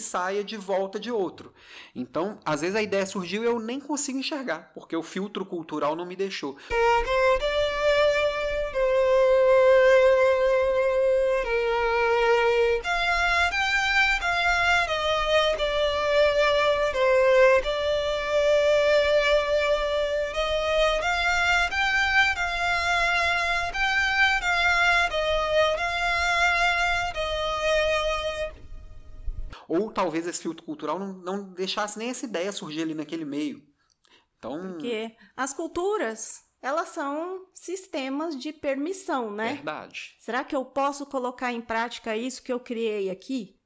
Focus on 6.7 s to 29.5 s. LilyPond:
\new Staff \with { instrumentName = "violin" } { \time 4/4 \tempo 4 = 88 ais'8 c''8 d''2 c''4~ | c''2. ais'4~ | ais'4 f''4 g''4 f''4 | dis''4 d''2 c''4 |
d''1 | dis''4 f''4 g''4 f''4~ | f''4 g''4 f''4 dis''4 | f''2 dis''2 | }